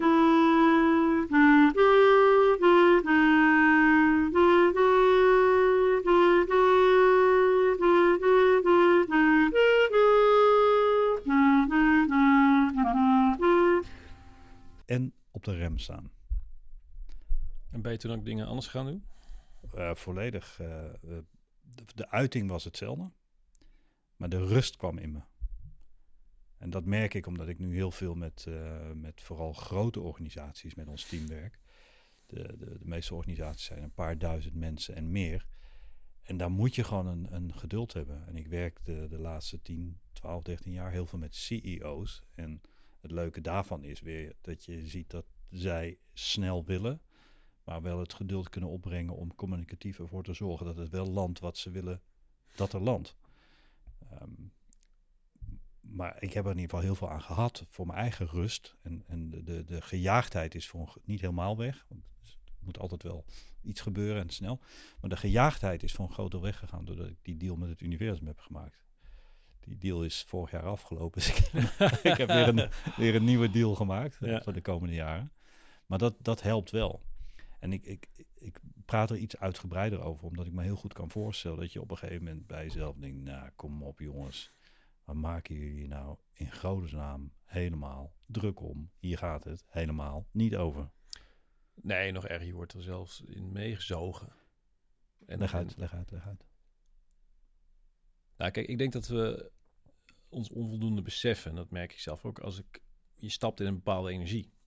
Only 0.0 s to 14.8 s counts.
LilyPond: \new Staff \with { instrumentName = "clarinet" } { \time 4/4 \tempo 4 = 139 e'2. d'4 | g'2 f'4 dis'4~ | dis'2 f'4 fis'4~ | fis'2 f'4 fis'4~ |
fis'2 f'4 fis'4 | f'4 dis'4 ais'4 gis'4~ | gis'2 cis'4 dis'4 | cis'4. c'16 ais16 c'4 f'4 | }